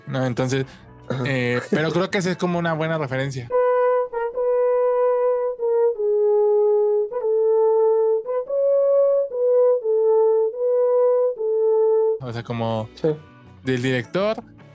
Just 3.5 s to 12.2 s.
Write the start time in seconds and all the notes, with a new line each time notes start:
3.50 B4
4.12 A#4
4.34 B4
5.58 A#4
5.95 G#4
7.11 B4
7.21 A4
8.25 B4
8.46 C#5
9.30 B4
9.81 A4
10.53 B4
11.37 A4